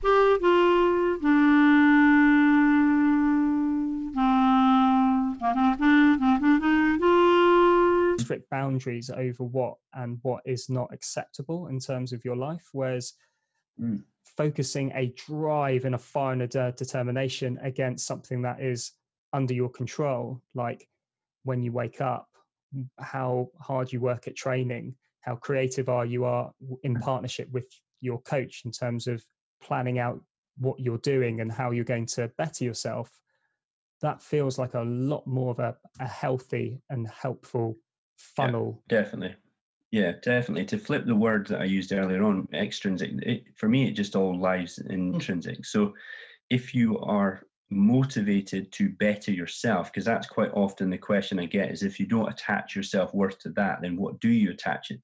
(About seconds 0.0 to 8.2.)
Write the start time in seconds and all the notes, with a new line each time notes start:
0.02 G4
0.39 F4
1.20 D4
4.14 C4
5.40 A#3
5.54 C4
5.79 D4
6.18 C4
6.39 D4
6.59 D#4
6.99 F4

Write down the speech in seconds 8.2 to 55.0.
strict boundaries over what and what is not acceptable in terms of your life whereas mm. focusing a drive and a fire and a de- determination against something that is under your control like when you wake up how hard you work at training how creative are you are in partnership with your coach in terms of planning out what you're doing and how you're going to better yourself that feels like a lot more of a, a healthy and helpful funnel. Yeah, definitely. Yeah, definitely. To flip the word that I used earlier on, extrinsic, it, for me, it just all lies in intrinsic. So if you are motivated to better yourself because that's quite often the question i get is if you don't attach your self-worth to that then what do you attach it